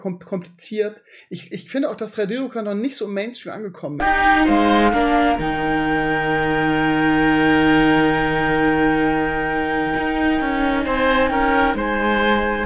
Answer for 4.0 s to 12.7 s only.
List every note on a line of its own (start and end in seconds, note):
4.00 4.92 D#4
4.00 4.47 D#4
4.00 4.45 G4
4.00 4.45 G5
4.45 4.93 G#3
4.45 4.90 C5
4.45 5.38 F5
4.92 5.38 A#3
4.92 5.38 D4
4.92 10.83 A#4
5.39 9.93 D#3
5.39 12.66 D#4
5.39 10.83 G5
9.95 10.41 D#4
10.41 10.86 C#4
10.83 11.30 C4
10.83 11.30 C5
10.83 11.29 G#5
11.29 11.74 C#4
11.29 11.76 A#4
11.29 11.74 G5
11.74 12.65 G#3
11.74 12.66 C5
11.74 12.66 G#5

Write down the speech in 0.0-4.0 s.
kom kompliziert. Ich, ich finde auch, dass 3D-Drucker noch nicht so im Mainstream angekommen